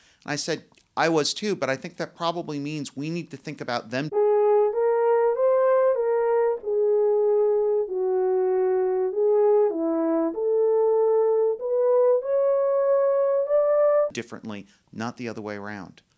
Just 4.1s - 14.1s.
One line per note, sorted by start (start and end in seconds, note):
4.12 4.72 G#4
4.72 5.35 A#4
5.35 5.95 C5
5.95 6.57 A#4
6.63 7.88 G#4
7.88 9.12 F#4
9.12 9.70 G#4
9.70 10.33 E4
10.33 11.58 A4
11.59 12.21 B4
12.22 13.47 C#5
13.47 14.09 D5